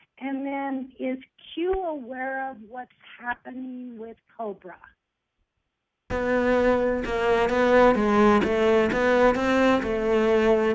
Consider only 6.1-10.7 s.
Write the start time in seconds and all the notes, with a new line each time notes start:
6.10 B3
7.05 A#3
7.49 B3
7.95 G#3
8.43 A3
8.92 B3
9.35 C4
9.83 A3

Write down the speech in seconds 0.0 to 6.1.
And then is Q aware of what's happening with Cobra?